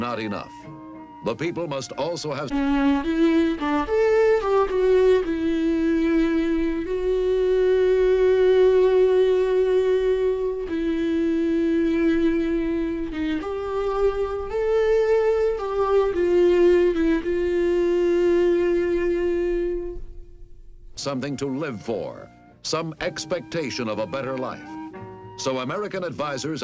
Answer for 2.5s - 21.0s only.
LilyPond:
\new Staff \with { instrumentName = "viola" } { \time 4/4 \tempo 4 = 110 cis'4 e'4 d'8 a'4 g'8 | fis'4 e'2. | fis'1~ | fis'2. e'4~ |
e'2.~ e'8 dis'8 | g'2 a'2 | g'4 f'4. e'8 f'4~ | f'1 | }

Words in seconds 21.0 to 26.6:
something to live for, some expectation of a better life. So American advisors